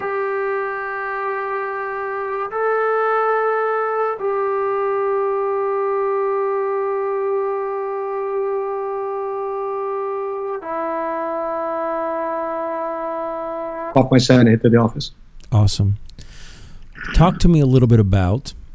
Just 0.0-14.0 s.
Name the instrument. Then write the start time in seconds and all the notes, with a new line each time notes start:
trombone
0.00 G4
2.50 A4
4.19 G4
10.61 E4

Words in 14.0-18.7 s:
off my son and hit to the office. Awesome. Talk to me a little bit about